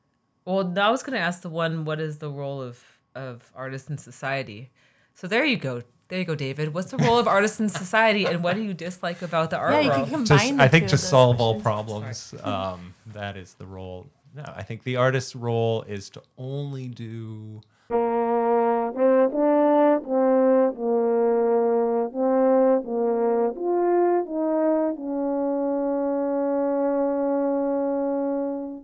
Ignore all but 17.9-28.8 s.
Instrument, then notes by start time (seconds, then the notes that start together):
horn
17.90 A#3
18.94 C4
19.31 D4
20.03 C4
20.74 A#3
22.12 C4
22.84 A#3
23.55 F4
24.25 D#4
24.96 C#4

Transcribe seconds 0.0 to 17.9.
Well, I was going to ask the one, what is the role of, of artists in society? So there you go. There you go, David. What's the role of artists in society and what do you dislike about the art Yeah, you can combine Just, the I think to of those solve all problems, um, that is the role. No, I think the artist's role is to only do